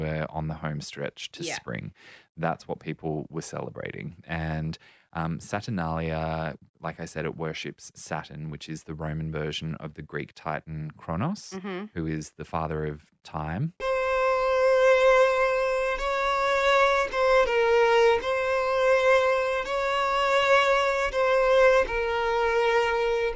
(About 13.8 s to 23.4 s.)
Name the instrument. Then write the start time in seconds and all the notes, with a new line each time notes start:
violin
13.80 C5
15.98 C#5
17.11 C5
17.46 A#4
18.21 C5
19.65 C#5
21.12 C5
21.87 A#4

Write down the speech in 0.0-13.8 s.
were on the home stretch to Yeah. spring. That's what people were celebrating. And um, Saturnalia, like I said, it worships Saturn, which is the Roman version of the Greek titan Kronos, hmm who is the father of time.